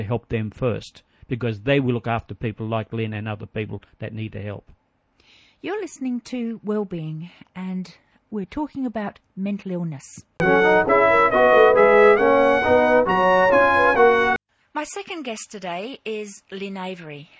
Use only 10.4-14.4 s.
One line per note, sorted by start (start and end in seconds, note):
10.40 10.85 F#3
10.40 10.63 C#4
10.40 10.85 A4
10.40 10.84 F#5
10.63 10.85 D#4
10.85 11.30 C#4
10.85 11.33 E4
10.85 11.07 G#4
10.85 11.30 E5
11.09 11.30 A#4
11.30 11.52 B3
11.30 11.74 F#4
11.30 12.18 B4
11.30 11.74 D#5
11.52 11.74 A3
11.74 12.18 G#3
11.74 12.18 G#4
11.74 12.16 E5
12.16 12.62 A#3
12.16 12.62 C#4
12.16 12.62 C#5
12.16 13.04 F#5
12.63 13.06 B3
12.63 13.05 D#4
12.63 13.08 B4
13.05 13.50 F#3
13.05 13.49 F#4
13.05 13.74 C#5
13.05 13.51 A#5
13.50 13.95 C#4
13.50 13.94 F4
13.50 13.96 G#5
13.75 13.95 B4
13.95 14.36 A#3
13.95 14.36 F#4
13.95 14.36 A#4
13.95 14.36 F#5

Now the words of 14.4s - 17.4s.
My second guest today is Lynn Avery.